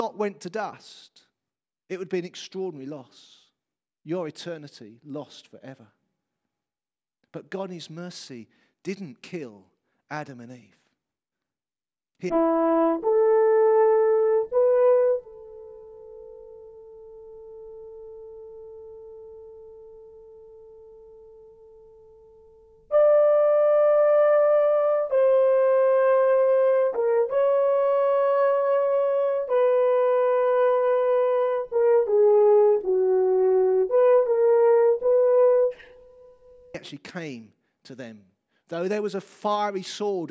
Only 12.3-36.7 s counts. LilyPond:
\new Staff \with { instrumentName = "horn" } { \time 4/4 \tempo 4 = 82 e'4 a'2 b'4 | a'1~ | a'1~ | a'2~ a'8 d''4.~ |
d''4. c''2~ c''8 | ais'8 cis''2. b'8~ | b'2~ b'8 ais'8 gis'4 | fis'4. b'8 ais'4 b'4 | }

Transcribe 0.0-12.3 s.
lot went to dust, it would be an extraordinary loss. Your eternity lost forever. But God, in His mercy, didn't kill Adam and Eve. He